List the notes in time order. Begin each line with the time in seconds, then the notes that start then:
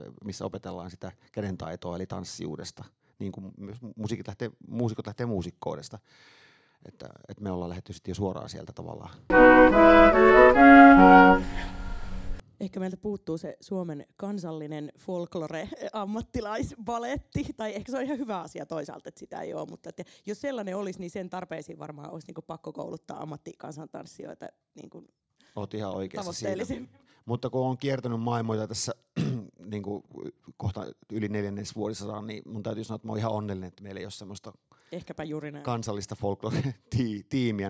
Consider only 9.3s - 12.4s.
9.30 B2 D#4 F#4 B4
9.70 G#3 E4 B4 E5
10.10 A3 F#4 A4 C#5
10.31 B3 D#5
10.53 C#4 G#4 F5
10.95 F#3 A#4 F#5